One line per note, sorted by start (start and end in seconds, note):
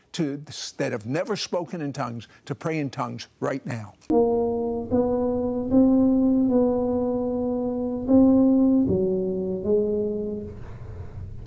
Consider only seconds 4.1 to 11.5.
4.10 4.89 A#3
4.91 5.70 B3
5.70 6.49 C4
6.49 8.07 B3
8.07 8.86 C4
8.87 9.63 F#3
9.63 10.42 G#3